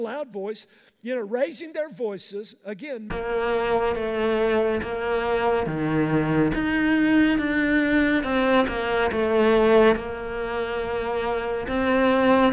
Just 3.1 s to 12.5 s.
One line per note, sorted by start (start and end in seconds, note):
3.10 3.95 A#3
3.95 4.81 A3
4.82 5.66 A#3
5.66 6.52 D#3
6.54 7.38 D#4
7.38 8.23 D4
8.23 8.66 C4
8.68 9.10 A#3
9.11 9.95 A3
9.95 11.67 A#3
11.67 12.52 C4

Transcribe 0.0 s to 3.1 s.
loud voice, you know, raising their voices. Again,